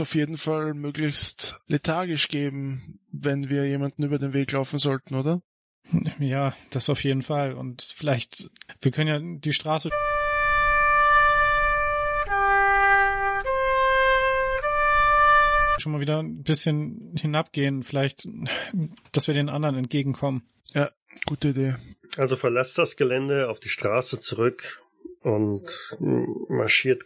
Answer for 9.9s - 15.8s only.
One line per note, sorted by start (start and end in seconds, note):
9.90 12.25 D5
12.26 13.44 G4
13.44 14.61 C5
14.61 15.78 D5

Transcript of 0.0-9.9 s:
auf jeden Fall möglichst lethargisch geben, wenn wir jemanden über den Weg laufen sollten, oder? Ja, das auf jeden Fall. Und vielleicht, wir können ja die Straße